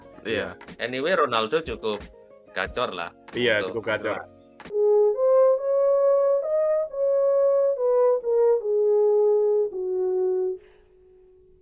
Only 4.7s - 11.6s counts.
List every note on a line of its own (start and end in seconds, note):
4.70 5.14 G#4
5.14 5.57 C5
5.57 6.42 C#5
6.42 6.86 D#5
6.90 7.76 C#5
7.76 8.20 B4
8.23 8.60 A#4
8.60 9.70 G#4
9.71 10.59 F#4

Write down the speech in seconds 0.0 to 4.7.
Iya. anyway Ronaldo cukup gacor lah Iya Untuk- cukup gacor.